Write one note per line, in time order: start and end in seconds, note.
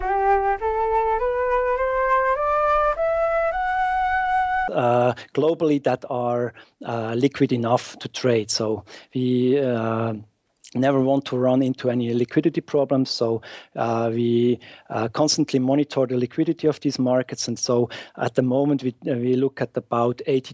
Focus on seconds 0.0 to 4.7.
0.00 0.57 G4
0.60 1.19 A4
1.19 1.76 B4
1.76 2.35 C5
2.35 2.94 D5
2.95 3.51 E5
3.51 4.68 F#5